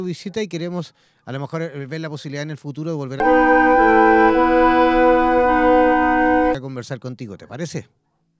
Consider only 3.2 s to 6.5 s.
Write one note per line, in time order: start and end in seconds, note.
3.20 3.77 B3
3.20 3.75 D#4
3.20 4.31 G5
3.26 6.54 B4
3.75 4.33 A3
3.75 5.41 E4
4.32 6.54 B3
4.32 6.54 F#5
5.44 6.54 D#4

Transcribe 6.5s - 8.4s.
a conversar contigo, ¿te parece?